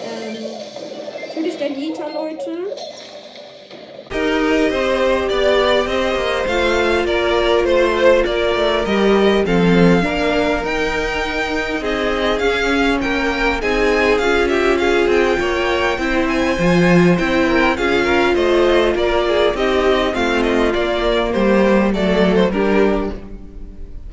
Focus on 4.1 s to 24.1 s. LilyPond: <<
  \new Staff \with { instrumentName = "violin" } { \time 4/4 \tempo 4 = 101 dis''2 d''4 dis''4 | f''4 d''4 c''4 d''4 | dis''4 f''2 g''4~ | g''4 dis''4 f''4 g''4 |
gis''4 f''8 e''8 f''8 g''4.~ | g''8 gis''4. g''4 f''4 | dis''4 d''4 dis''4 f''8 dis''8 | d''4 c''4 d''8. c''16 ais'4 | }
  \new Staff \with { instrumentName = "violin" } { \time 4/4 ais'4 c''4 d''4 c''4~ | c''4 ais'4 c''4 ais'4~ | ais'4 a'4 ais'2~ | ais'4 gis'2 ais'4 |
gis'4. g'8 gis'4 cis''4 | c''2~ c''8 ais'8 gis'8 ais'8 | c''4 ais'8 gis'8 g'4 f'4~ | f'4 g'4 a'4 g'4 | }
  \new Staff \with { instrumentName = "viola" } { \time 4/4 g'1 | f'1 | g'4 c'4 d'4 dis'4~ | dis'2 cis'2 |
dis'4 f'2. | e'4 f'4 e'4 f'4~ | f'2 dis'4 c'4 | ais2 a4 d'4 | }
  \new Staff \with { instrumentName = "cello" } { \time 4/4 dis'4 c'4 b4 c'8 ais8 | a4 ais4 a4 ais8 a8 | g4 f4 ais4 dis'4~ | dis'4 c'4 cis'4 ais4 |
c'4 cis'4. c'8 ais4 | c'4 f4 c'4 cis'4 | a4 ais4 c'4 a4 | ais4 g4 fis4 g4 | }
>>